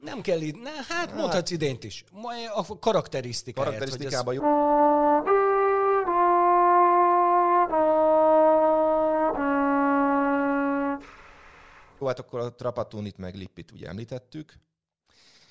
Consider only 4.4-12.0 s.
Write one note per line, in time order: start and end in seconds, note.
4.40 5.22 D4
5.26 6.06 G4
6.06 7.69 F4
7.69 9.34 D#4
9.36 11.00 C#4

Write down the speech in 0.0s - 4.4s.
Nem kell id... Ne, hát mondhatsz idént is. A karakterisztikáját. Karakterisztikában ez...